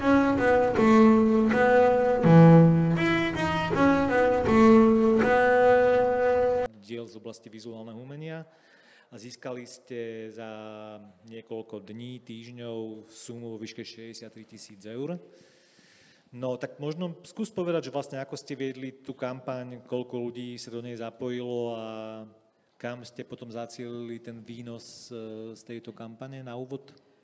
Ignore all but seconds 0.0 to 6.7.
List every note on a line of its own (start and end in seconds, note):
0.00 0.37 C#4
0.38 0.75 B3
0.77 1.51 A3
1.52 2.24 B3
2.24 2.96 E3
2.96 3.33 E4
3.35 3.72 D#4
3.74 4.08 C#4
4.08 4.45 B3
4.46 5.20 A3
5.22 6.66 B3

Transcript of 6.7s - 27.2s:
diel z oblasti vizuálneho umenia a získali ste za niekoľko dní, týždňov sumu vo výške 63 tisíc eur. No tak možno skús povedať, že vlastne ako ste viedli tú kampaň, koľko ľudí sa do nej zapojilo a kam ste potom zacielili ten výnos e, z tejto kampane na úvod?